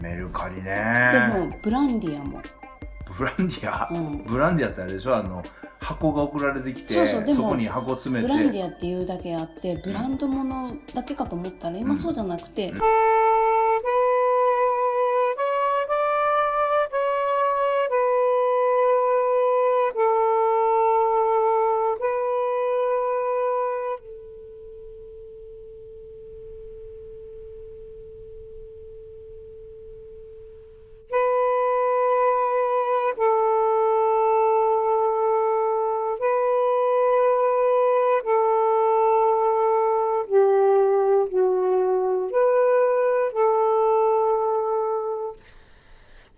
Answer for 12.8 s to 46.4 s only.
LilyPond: \new Staff \with { instrumentName = "saxophone" } { \time 4/4 \tempo 4 = 59 a'4 b'4. cis''8 d''4 | cis''4 b'2 a'4~ | a'4 b'2 a'4~ | a'1~ |
a'2 b'2 | a'2. b'4~ | b'4 a'2 g'4 | fis'4 b'4 a'2 | }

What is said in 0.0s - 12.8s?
メルカリでねもブランディアもブランディア、うん。ブランディアってあれでしょ？あの箱が送られてきてそうそうでもこに箱詰めて。ブランディアっていうだけあってブランドものだけかと思ったら今そうじゃなくて、うん。